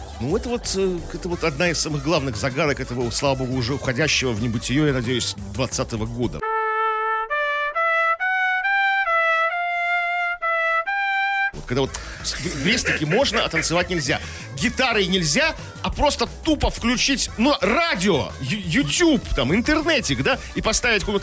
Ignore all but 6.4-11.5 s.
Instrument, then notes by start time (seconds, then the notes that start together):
trumpet
6.41 A4
7.29 D5
7.74 E5
8.19 F#5
8.63 G5
9.05 E5
9.49 F5
10.41 E5
10.86 G5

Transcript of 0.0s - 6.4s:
Ну, это вот, э, это вот одна из самых главных загадок этого, слава богу, уже уходящего в небытие, я надеюсь, 20 года.